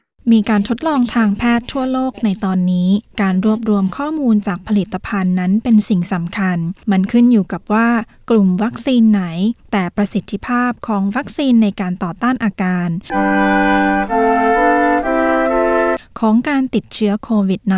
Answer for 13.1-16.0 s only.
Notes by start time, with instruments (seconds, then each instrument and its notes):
13.10 bassoon G3, clarinet D4, oboe B4, flute G5
14.07 bassoon A3, clarinet C4, oboe A4, flute F5
14.53 bassoon B3, clarinet D4
15.01 bassoon C4, clarinet E4, oboe G4, flute E5
15.48 clarinet F4, oboe A4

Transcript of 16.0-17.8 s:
ของการติดเชื้อโควิด